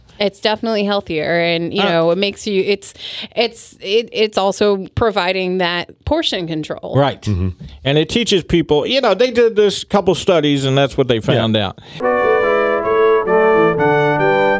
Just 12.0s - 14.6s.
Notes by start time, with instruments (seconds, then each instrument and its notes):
12.00 tuba B3, trombone F#4, horn B4, trumpet D5
12.22 tuba A3
12.40 tuba G#3, trombone E4
12.83 tuba A3, horn A4, trumpet C#5
13.25 tuba F#3, trombone A3, trumpet D5
13.53 tuba E3
13.77 tuba D3, trombone D4, trumpet F#5
14.18 tuba G3, horn B4, trumpet G5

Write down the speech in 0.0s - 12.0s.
It's definitely healthier, and you know, it makes you. It's it's it, it's also providing that portion control. Right. Mm-hmm. And it teaches people, you know, they did this couple studies and that's what they found out.